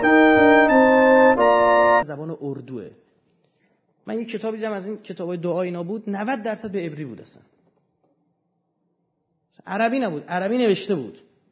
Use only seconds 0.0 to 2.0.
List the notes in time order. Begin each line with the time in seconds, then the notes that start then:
0.00 D#4 A#4 G5
0.36 D4
0.68 C4 C5 A5
1.36 A#3 F4 D5 A#5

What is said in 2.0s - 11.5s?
زبان اردوه. من یه کتاب دیدم از این کتابای دعا اینا بود. 90 درصد به عبری بود اصلا. عربی نبود. عربی نوشته بود.